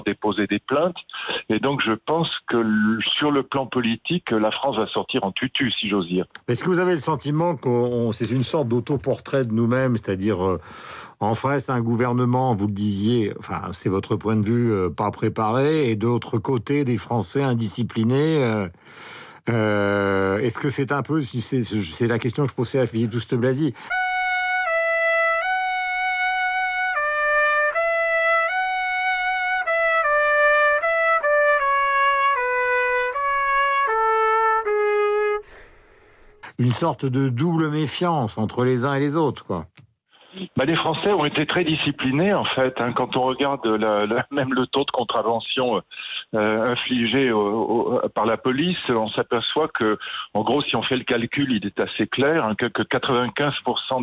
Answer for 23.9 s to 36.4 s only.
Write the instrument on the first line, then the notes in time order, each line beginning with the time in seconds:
trumpet
23.90 F#5
24.66 E5
25.41 F#5
26.95 D5
27.74 E5
28.48 F#5
29.66 E5
30.03 D5
30.81 E5
31.22 D5
31.59 C#5
32.35 B4
33.13 C#5
33.87 A4
34.65 G#4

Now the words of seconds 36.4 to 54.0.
une sorte de double méfiance entre les uns et les autres, quoi? Bah, les Français ont été très disciplinés en fait. hein. quand on regarde la- la- même le taux de contravention euh, infligé au- au- par la police, on s'aperçoit que, en gros, si on fait le calcul, il est assez clair hein, que, que 95%